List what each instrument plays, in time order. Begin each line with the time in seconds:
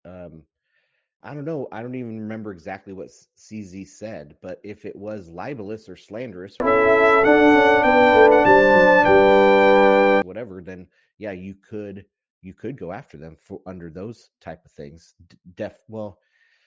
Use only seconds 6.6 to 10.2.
6.60 tuba C#4, trombone E4, horn A4, trumpet E5
7.24 trombone D4, tuba D4, trumpet F#5
7.54 tuba C#4
7.83 tuba B3, horn B4, trumpet G5
8.13 tuba A3
8.31 trumpet F#5
8.45 tuba G3, horn C5, trumpet A5
8.74 tuba F#3
9.03 tuba G3, horn B4, trumpet G5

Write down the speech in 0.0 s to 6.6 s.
Um, I don't know. I don't even remember exactly what CZ said, but if it was libelous or slanderous,